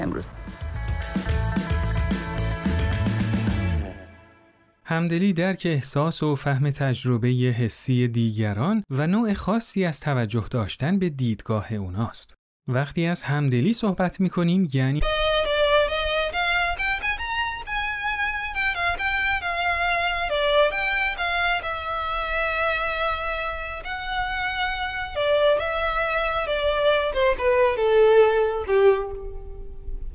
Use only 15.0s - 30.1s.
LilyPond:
\new Staff \with { instrumentName = "violin" } { \time 4/4 \tempo 4 = 136 dis''4 d''4 dis''4 f''4 | g''8 gis''8 ais''4 gis''2 | g''8 f''8 g''4 f''2 | d''4 g''4 f''4 e''4~ |
e''1 | fis''2. d''4 | e''2 d''4. c''8 | b'4 a'2 g'4 | }